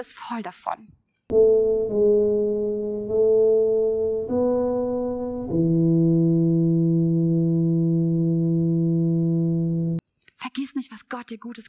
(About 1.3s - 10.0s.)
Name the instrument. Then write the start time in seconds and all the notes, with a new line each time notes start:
tuba
1.30 A3
1.88 G#3
3.08 A3
4.28 B3
5.49 E3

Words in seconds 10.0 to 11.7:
Vergiss nicht, was Gott dir Gutes